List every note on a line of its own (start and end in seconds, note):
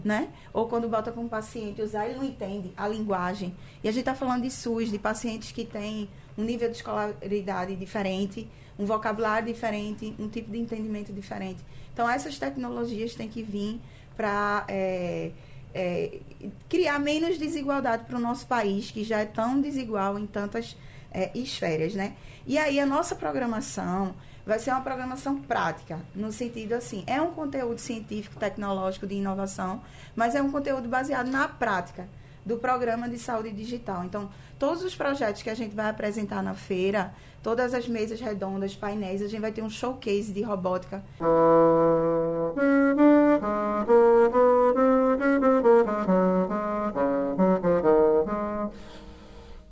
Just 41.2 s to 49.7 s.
41.20 42.52 E3
42.55 42.95 C#4
42.95 43.40 D4
43.41 43.85 G#3
43.86 44.30 A#3
44.31 44.74 B3
44.74 45.18 C4
45.18 45.40 C#4
45.40 45.62 C4
45.62 45.84 A#3
45.85 46.06 G#3
46.06 46.48 F#3
46.48 46.92 G#3
46.93 47.36 C#3
47.36 47.59 F#3
47.62 47.82 F3
47.82 48.25 D#3
48.25 48.69 G#3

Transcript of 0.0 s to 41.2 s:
né? Ou quando bota para um paciente usar, ele não entende a linguagem. E a gente está falando de SUS, de pacientes que têm um nível de escolaridade diferente, um vocabulário diferente, um tipo de entendimento diferente. Então, essas tecnologias têm que vir para... É, é, criar menos desigualdade para o nosso país, que já é tão desigual em tantas é, esferas, né? E aí a nossa programação vai ser uma programação prática, no sentido assim, é um conteúdo científico, tecnológico, de inovação, mas é um conteúdo baseado na prática do programa de saúde digital. Então, todos os projetos que a gente vai apresentar na feira, todas as mesas redondas, painéis, a gente vai ter um showcase de robótica